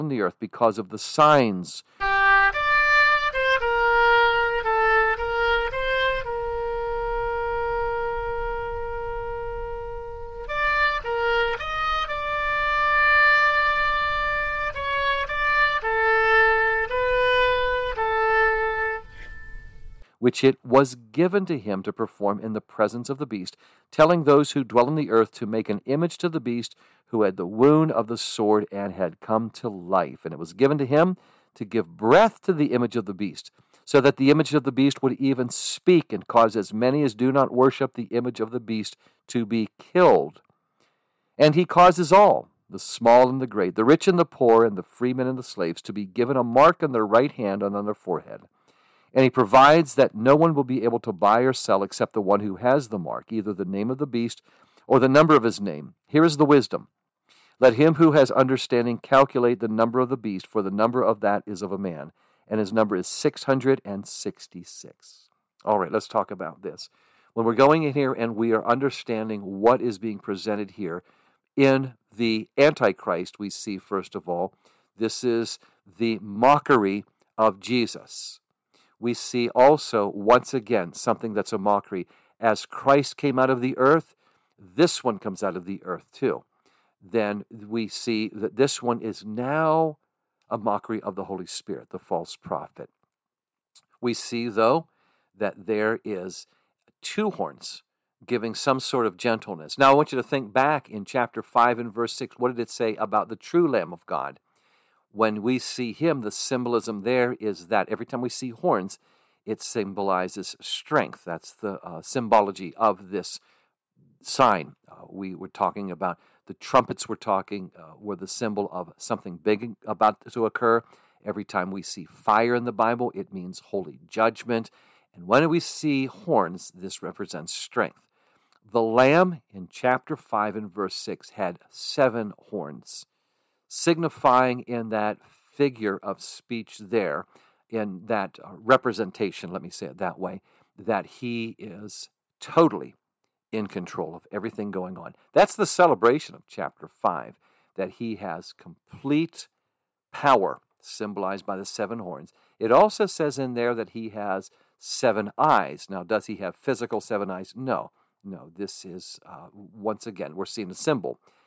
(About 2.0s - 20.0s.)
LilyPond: \new Staff \with { instrumentName = "oboe" } { \time 4/4 \tempo 4 = 113 g'4 d''4. c''8 ais'4~ | ais'4 a'4 ais'4 c''4 | ais'1~ | ais'1 |
d''4 ais'4 dis''4 d''4~ | d''1 | cis''4 d''4 a'2 | b'2 a'2 | }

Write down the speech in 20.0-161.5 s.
which it was given to him to perform in the presence of the beast, telling those who dwell in the earth to make an image to the beast who had the wound of the sword and had come to life. And it was given to him to give breath to the image of the beast so that the image of the beast would even speak and cause as many as do not worship the image of the beast to be killed. And he causes all, the small and the great, the rich and the poor, and the freemen and the slaves, to be given a mark on their right hand and on their forehead. And he provides that no one will be able to buy or sell except the one who has the mark, either the name of the beast or the number of his name. Here is the wisdom. Let him who has understanding calculate the number of the beast, for the number of that is of a man and his number is 666. All right, let's talk about this. When we're going in here and we are understanding what is being presented here in the Antichrist, we see, first of all, this is the mockery of Jesus. We see also, once again, something that's a mockery. As Christ came out of the earth, this one comes out of the earth too. Then we see that this one is now a mockery of the Holy Spirit, the false prophet. We see, though, that there is two horns giving some sort of gentleness. Now, I want you to think back in chapter 5 and verse 6. What did it say about the true Lamb of God? When we see him, the symbolism there is that every time we see horns, it symbolizes strength. That's the uh, symbology of this sign. Uh, we were talking about the trumpets we're talking uh, were the symbol of something big about to occur. Every time we see fire in the Bible, it means holy judgment. And when we see horns, this represents strength. The lamb in chapter 5 and verse 6 had seven horns, signifying in that figure of speech there, in that uh, representation, let me say it that way, that he is totally in control of everything going on. That's the celebration of chapter 5, that he has complete power, symbolized by the seven horns. It also says in there that he has seven eyes. Now, does he have physical seven eyes? No. No, this is, uh, once again, we're seeing a symbol.